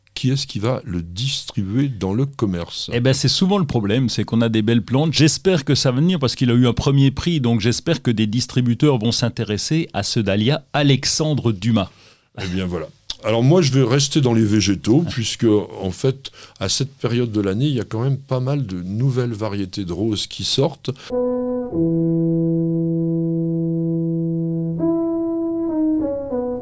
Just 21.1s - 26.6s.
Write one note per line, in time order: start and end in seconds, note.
21.10 21.71 B3
21.72 24.78 E3
24.78 25.68 E4
25.68 25.99 D#4
26.00 26.30 C#4
26.30 26.60 B3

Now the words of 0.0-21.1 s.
qui est-ce qui va le distribuer dans le commerce? Eh ben c'est souvent le problème, c'est qu'on a des belles plantes. J'espère que ça va venir parce qu'il a eu un premier prix, donc j'espère que des distributeurs vont s'intéresser à ce dahlia Alexandre Dumas. Eh bien voilà. Alors moi, je vais rester dans les végétaux, puisque en fait, à cette période de l'année, il y a quand même pas mal de nouvelles variétés de roses qui sortent.